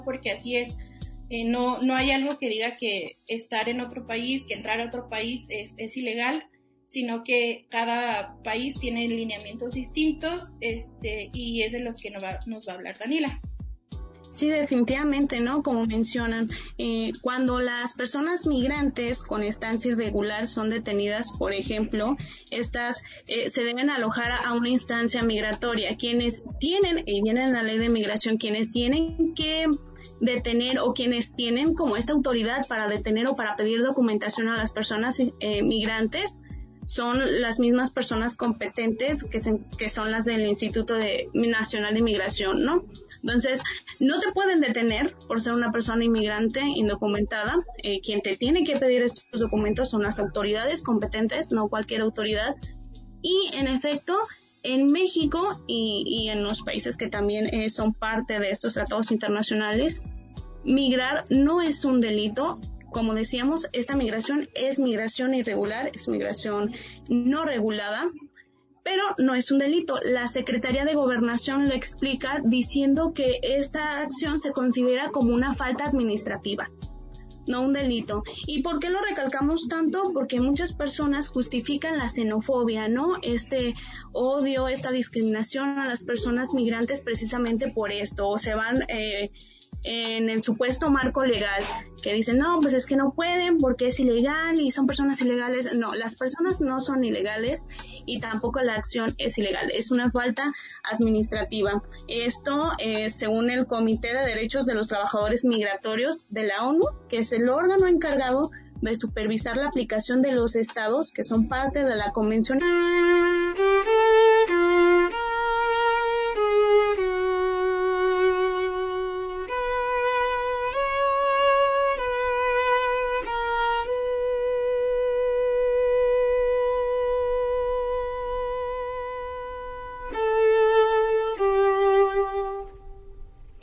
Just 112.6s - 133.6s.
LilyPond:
\new Staff \with { instrumentName = "violin" } { \time 4/4 \tempo 4 = 96 f'4. g'8 a'4 f'4 | ais'2 gis'4 fis'4~ | fis'2. b'4~ | b'4 cis''2 b'4~ |
b'4 ais'4 b'2~ | b'1~ | b'1 | a'2 g'2 | }